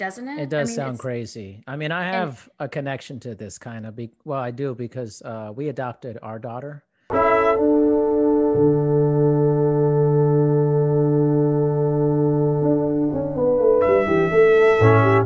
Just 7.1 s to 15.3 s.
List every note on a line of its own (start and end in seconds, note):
7.10 7.57 C#4
7.10 7.56 E4
7.10 13.34 A4
7.10 7.59 E5
7.56 14.76 D4
7.56 8.53 D4
7.56 13.80 F#5
8.54 12.61 D3
12.61 13.09 D4
13.13 13.35 C#4
13.35 13.59 B3
13.35 14.07 B4
13.59 13.83 A3
13.80 15.24 E5
13.87 14.06 G3
14.06 14.30 E3
14.06 14.31 G4
14.31 14.79 A3
14.31 15.02 A4
14.79 15.26 A2
14.79 15.26 C#4
15.02 15.26 G4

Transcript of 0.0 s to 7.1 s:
doesn't it It does I mean, sound crazy. I mean, I have a connection to this kind of. Be- well, I do because uh, we adopted our daughter,